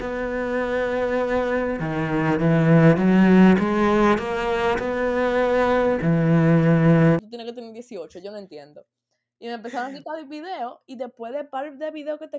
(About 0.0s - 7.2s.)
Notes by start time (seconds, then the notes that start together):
0.00 B3
1.79 D#3
2.39 E3
2.97 F#3
3.58 G#3
4.18 A#3
4.78 B3
6.01 E3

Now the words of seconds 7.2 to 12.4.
tú tienes que tener 18, yo no entiendo. Y me empezaron a quitar el video y después de par de videos que te